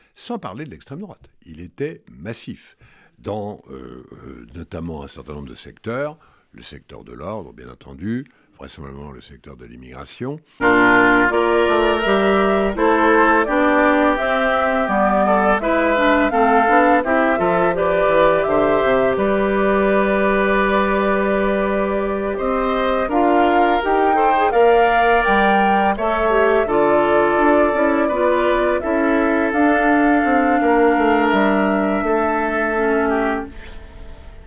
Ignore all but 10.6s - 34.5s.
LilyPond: <<
  \new Staff \with { instrumentName = "flute" } { \time 4/4 \tempo 4 = 84 ais'4 d''4 e''4 c''4 | d''4 e''4 d''4 e''4 | f''4 e''4 d''4 e''4 | d''1~ |
d''8 dis''4 f''4 g''4 f''8~ | f''8 g''4 e''4 d''4.~ | d''4. e''4 f''4.~ | f''4 e''2. | }
  \new Staff \with { instrumentName = "oboe" } { \time 4/4 f'4 ais'2 a'4 | g'2~ g'8 a'8 b'4 | a'4 g'8 a'8 b'4 c''4 | b'1~ |
b'8 c''4 ais'4. c''8 d''8~ | d''4. cis''4 a'4.~ | a'8 b'4 a'2~ a'8 | ais'2 a'4. g'8 | }
  \new Staff \with { instrumentName = "clarinet" } { \time 4/4 d'4 f'4 g'4 e'4 | d'4 c'4 b4 e'8 d'8 | c'8 d'8 e'8 f'8 g'2~ | g'1~ |
g'4. f'4 g'8 a'16 gis'16 ais'8~ | ais'4. a'8 g'8 f'4. | e'8 f'4 e'4 d'4.~ | d'2. cis'4 | }
  \new Staff \with { instrumentName = "bassoon" } { \time 4/4 ais,4 ais8 a8 g4 a4 | b4 c'4 g4 gis4 | a8 b8 c'8 f4 e8 d8 c8 | g1~ |
g8 c'4 d'4 dis'4 ais8~ | ais8 g4 a4 d4 d'8 | cis'8 b4 cis'4 d'4 c'8 | ais8 a8 g4 a2 | }
>>